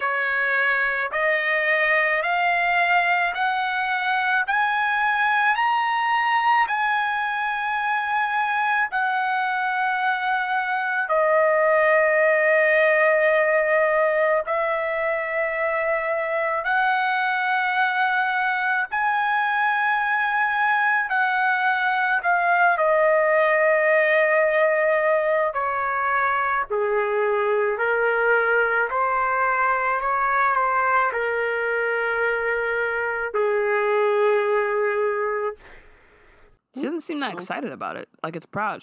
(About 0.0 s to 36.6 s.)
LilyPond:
\new Staff \with { instrumentName = "trumpet" } { \time 4/4 \tempo 4 = 54 cis''4 dis''4 f''4 fis''4 | gis''4 ais''4 gis''2 | fis''2 dis''2~ | dis''4 e''2 fis''4~ |
fis''4 gis''2 fis''4 | f''8 dis''2~ dis''8 cis''4 | gis'4 ais'4 c''4 cis''8 c''8 | ais'2 gis'2 | }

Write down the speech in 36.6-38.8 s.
She doesn't seem that excited about it. Like it's proud.